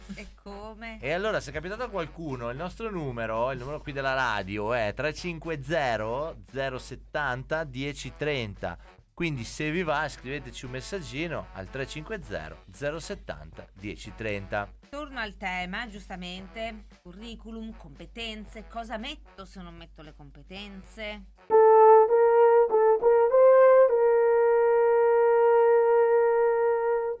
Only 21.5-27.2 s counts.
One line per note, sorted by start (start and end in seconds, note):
21.50 22.08 A4
22.08 22.68 A#4
22.70 23.00 A4
23.02 23.30 A#4
23.30 23.89 C5
23.89 27.19 A#4